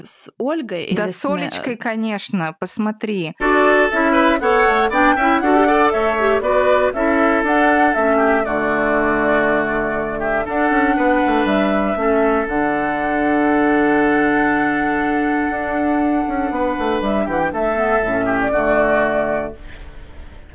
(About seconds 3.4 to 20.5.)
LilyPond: <<
  \new Staff \with { instrumentName = "flute" } { \time 4/4 \tempo 4 = 119 d''4 e''4 fis''4 g''4 | fis''4 e''4 d''4 e''4 | fis''4 e''4 d''2~ | d''4. e''8 fis''2 |
e''2 fis''2~ | fis''1~ | fis''2. e''8 fis''16 g''16 | e''4.~ e''16 d''2~ d''16 | }
  \new Staff \with { instrumentName = "oboe" } { \time 4/4 a'4. b'8 cis''4 d''8 e''8 | a'8 d''8 cis''4 b'4 a'4~ | a'4. g'8 fis'2~ | fis'4. g'8 a'4 b'4~ |
b'4 a'2.~ | a'1~ | a'2 b'4. g'8 | a'4. g'8 fis'2 | }
  \new Staff \with { instrumentName = "clarinet" } { \time 4/4 fis'4 e'4 a'4 d'8 e'8 | fis'16 g'16 a'4 g'8 fis'4 e'4 | d'4 cis'4 a2~ | a2 d'2~ |
d'4 cis'4 d'2~ | d'1~ | d'1~ | d'8 b8 cis'4 a2 | }
  \new Staff \with { instrumentName = "bassoon" } { \time 4/4 d'4 cis'4 b8 a8 b8 cis'8 | d'4 a4 b4 cis'4 | d'4 a4 d2~ | d2 d'8 cis'8 b8 a8 |
g4 a4 d2~ | d1 | d'4. cis'8 b8 a8 g8 e8 | a4 a,4 d2 | }
>>